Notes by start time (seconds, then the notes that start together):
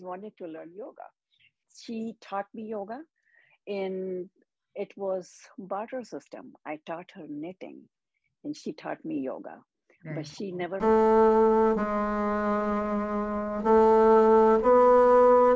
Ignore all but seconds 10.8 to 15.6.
10.80 A3
11.75 G#3
13.63 A3
14.62 B3